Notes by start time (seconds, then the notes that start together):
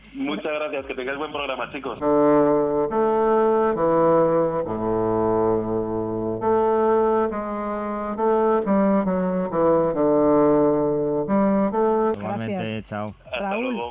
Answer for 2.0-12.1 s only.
2.00 D3
2.90 A3
3.74 E3
4.65 A2
6.40 A3
7.30 G#3
8.16 A3
8.65 G3
9.04 F#3
9.50 E3
9.93 D3
11.27 G3
11.71 A3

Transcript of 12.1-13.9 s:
Igualmente, chao. Raúl,